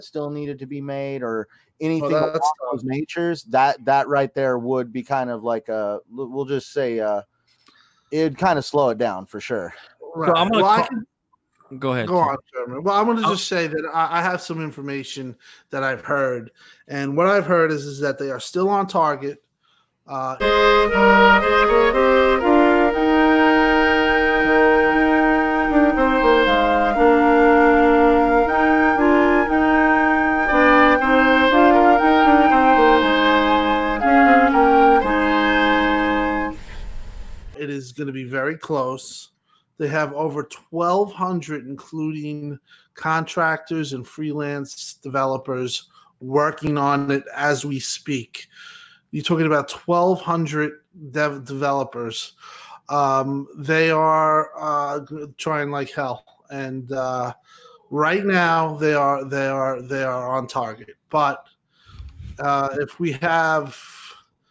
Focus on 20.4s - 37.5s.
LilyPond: <<
  \new Staff \with { instrumentName = "flute" } { \time 4/4 \tempo 4 = 119 dis''1 | f''4 g''2.~ | g''1 | f''1 |
g''4 gis''4 g''2~ | g''2 f''4 g''4~ | g''4 gis''2 f''4 | g''4 gis''2. | }
  \new Staff \with { instrumentName = "oboe" } { \time 4/4 c''4 ais'4 c''8 cis''8 c''4 | ais'1~ | ais'2. c''4~ | c''4 ais'2.~ |
ais'1 | d''4 c''4. ais'4. | c''2. gis'4 | ais'4 c''2. | }
  \new Staff \with { instrumentName = "clarinet" } { \time 4/4 gis'4 ais'4 gis'4 g'4 | f'4 dis'2.~ | dis'1~ | dis'4 d'2. |
dis'4 f'4 dis'2 | d'4 dis'4 f'4 dis'4~ | dis'2. cis'4~ | cis'4 dis'2. | }
  \new Staff \with { instrumentName = "bassoon" } { \time 4/4 gis4 g4 gis8 ais8 c'4 | d'4 dis'2. | dis4 dis'4. d'8 c'8 ais8 | gis4 ais2. |
dis'4 d'4 dis'2 | b4 c'4 d'4 dis'8 d'8 | c'8 ais8 gis2 cis'8 c'8 | ais4 gis2. | }
>>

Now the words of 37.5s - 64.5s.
it is going to be very close. They have over 1,200, including contractors and freelance developers, working on it as we speak. You're talking about 1,200 dev- developers. Um, they are uh, trying like hell, and uh, right now they are they are they are on target. But uh, if we have